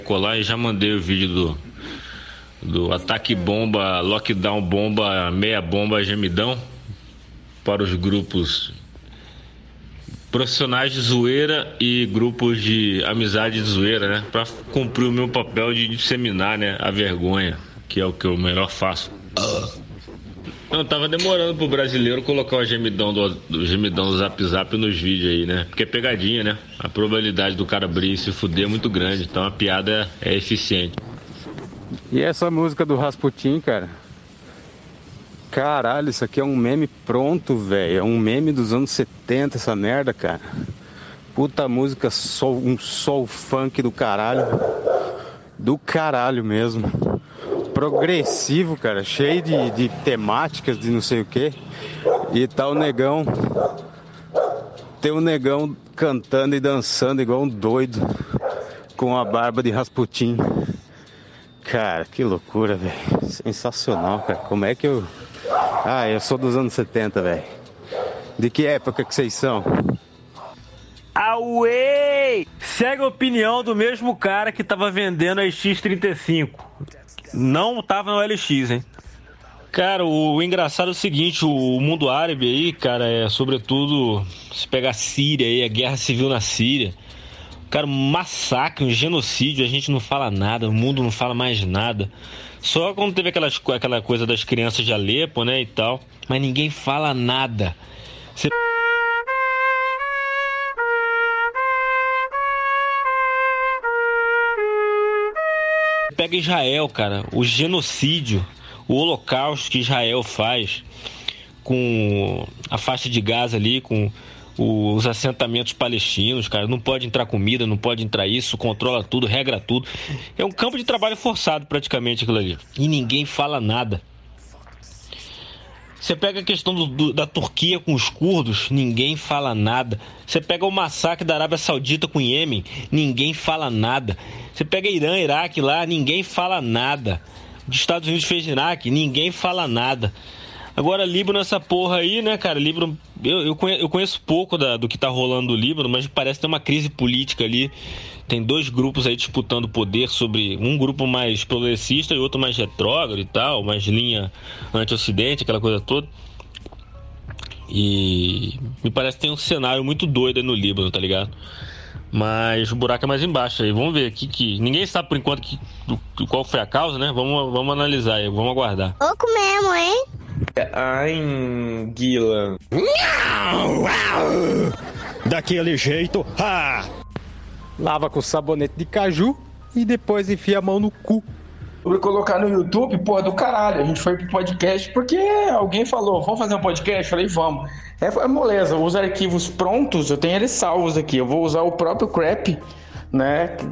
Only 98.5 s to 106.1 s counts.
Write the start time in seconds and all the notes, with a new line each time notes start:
98.50 A#4
99.26 C5
99.98 C#5
100.77 A#4
101.54 C5
102.31 C#5
103.04 C5
103.83 A#4
104.56 G#4
105.35 D#5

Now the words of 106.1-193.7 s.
pega Israel, cara, o genocídio, o holocausto que Israel faz com a faixa de Gaza ali, com os assentamentos palestinos, cara. Não pode entrar comida, não pode entrar isso, controla tudo, regra tudo. É um campo de trabalho forçado praticamente aquilo ali. E ninguém fala nada. Você pega a questão do- do- da Turquia com os curdos, ninguém fala nada. Você pega o massacre da Arábia Saudita com o Iêmen, ninguém fala nada. Você pega Irã, Iraque lá, ninguém fala nada. Os Estados Unidos fez Iraque, ninguém fala nada. Agora, Líbano, essa porra aí, né, cara? Líbano, eu, eu, conhe- eu conheço pouco da- do que tá rolando no Líbano, mas parece ter uma crise política ali. Tem dois grupos aí disputando poder sobre um grupo mais progressista e outro mais retrógrado e tal, mais linha anti-ocidente, aquela coisa toda. E me parece que tem um cenário muito doido aí no Líbano, tá ligado? Mas o buraco é mais embaixo aí. Vamos ver aqui que. Ninguém sabe por enquanto que, que- qual foi a causa, né? Vamos, vamos analisar aí, vamos aguardar. Louco mesmo, hein? Anguila. Daquele jeito, ha! Lava com sabonete de caju e depois enfia a mão no cu. Colocar no YouTube, porra, do caralho. A gente foi pro podcast porque alguém falou, vamos fazer um podcast? Eu falei, vamos. É, é moleza, os arquivos prontos, eu tenho eles salvos aqui. Eu vou usar o próprio Crap, né?